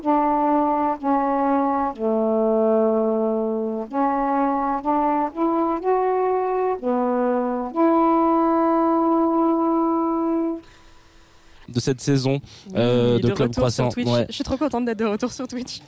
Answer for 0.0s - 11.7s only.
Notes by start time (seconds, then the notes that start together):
0.00 D4
0.97 C#4
1.93 A3
3.88 C#4
4.81 D4
5.32 E4
5.79 F#4
6.78 B3
7.71 E4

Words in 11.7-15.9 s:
de cette saison euh, de, Club Croissant. Ouais. Je suis trop contente d'être de retour sur Twitch.